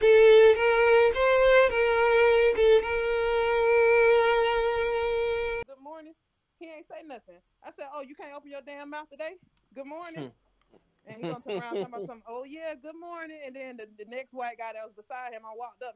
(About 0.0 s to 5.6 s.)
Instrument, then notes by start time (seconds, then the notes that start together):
violin
0.01 A4
0.55 A#4
1.14 C5
1.69 A#4
2.55 A4
2.82 A#4